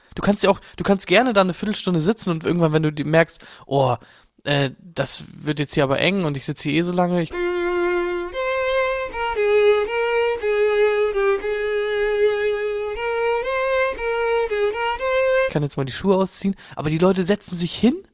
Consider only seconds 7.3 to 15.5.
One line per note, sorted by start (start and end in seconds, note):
7.32 8.32 F4
8.32 9.09 C5
9.12 9.35 A#4
9.35 9.86 G#4
9.86 10.38 A#4
10.40 11.13 G#4
11.13 11.39 G4
11.41 12.95 G#4
12.95 13.43 A#4
13.43 13.94 C5
13.97 14.48 A#4
14.49 14.72 G#4
14.72 14.98 A#4
14.99 15.49 C5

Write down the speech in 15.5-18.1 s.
kann jetzt mal die Schuhe ausziehen. Aber die Leute setzen sich hin